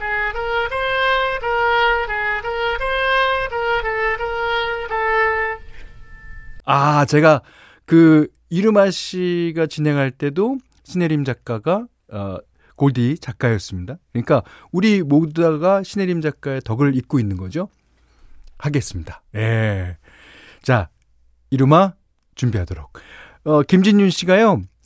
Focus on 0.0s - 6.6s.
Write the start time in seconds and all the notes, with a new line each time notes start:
0.00 G#4
0.34 A#4
0.70 C5
1.41 A#4
2.07 G#4
2.43 A#4
2.79 C5
3.50 A#4
3.83 A4
4.19 A#4
4.89 A4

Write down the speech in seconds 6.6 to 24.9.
아, 제가 그 이루마 씨가 진행할 때도 신혜림 작가가 어 골디 작가였습니다. 그러니까 우리 모두가 신혜림 작가의 덕을 잇고 있는 거죠. 하겠습니다. 예. 자, 이루마 준비하도록. 어, 김진윤 씨가요,